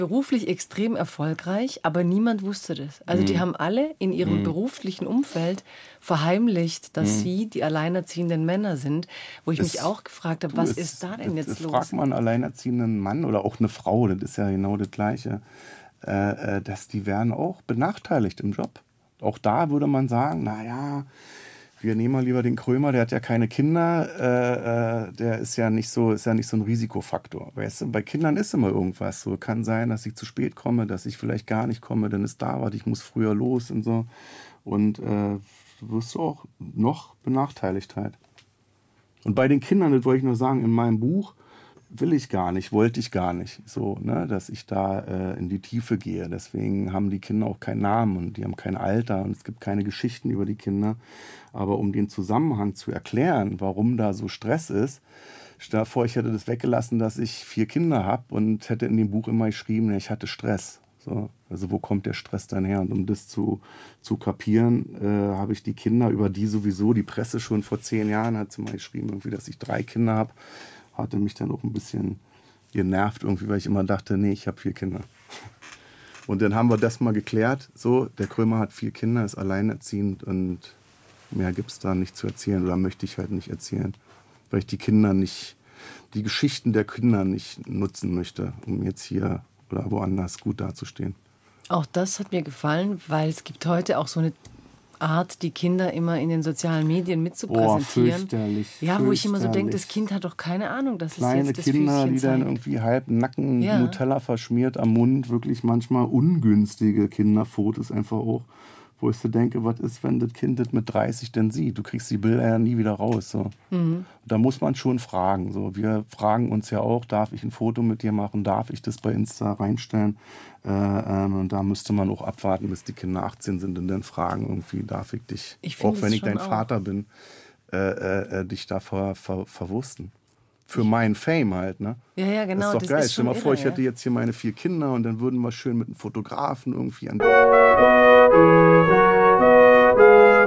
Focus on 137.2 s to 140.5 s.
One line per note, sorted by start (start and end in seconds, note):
137.20 137.75 A#3
137.20 138.30 F#4
137.20 137.79 C#5
137.20 137.48 F#5
137.51 137.76 E5
137.76 138.32 B3
137.76 138.85 B4
137.76 138.31 D#5
138.30 138.87 E3
138.30 138.85 G#4
138.30 139.39 C#5
138.85 139.38 F#3
138.85 139.96 F#4
138.85 139.39 A#4
139.38 139.92 B3
139.38 140.47 B4
139.38 139.94 D#5
139.95 140.47 G#3
139.95 140.47 G#4
139.95 140.47 F5